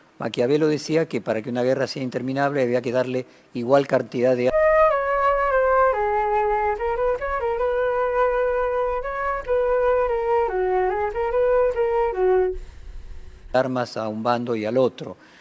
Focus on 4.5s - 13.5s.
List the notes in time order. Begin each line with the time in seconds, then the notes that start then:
4.50 D#5
4.90 C#5
5.52 C5
5.93 G#4
6.78 A#4
6.96 B4
7.19 C#5
7.40 A#4
7.58 B4
9.02 C#5
9.46 B4
10.08 A#4
10.48 F#4
10.90 G#4
11.13 A#4
11.31 B4
11.74 A#4
12.12 F#4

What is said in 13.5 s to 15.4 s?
armas a un bando y al otro.